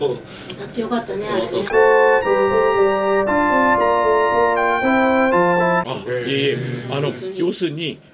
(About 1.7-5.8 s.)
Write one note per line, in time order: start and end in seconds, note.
1.70 2.22 A3
1.70 2.23 F#4
1.70 2.23 C5
1.70 2.21 A5
2.21 2.50 G3
2.21 3.27 G4
2.21 2.48 B4
2.21 3.25 A#5
2.48 2.74 A3
2.48 2.74 C5
2.74 3.26 G3
2.74 4.80 D5
3.26 3.50 D4
3.26 4.82 F4
3.26 3.78 A5
3.50 3.76 C4
3.78 4.03 A#3
3.78 4.55 A#5
4.03 4.28 A3
4.32 4.81 A#3
4.55 5.31 G5
4.80 5.33 C4
4.80 5.31 E4
4.80 5.84 C5
5.31 5.84 F3
5.31 5.57 F4
5.31 5.83 A5
5.59 5.84 E4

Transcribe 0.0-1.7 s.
だってよかったねあれね。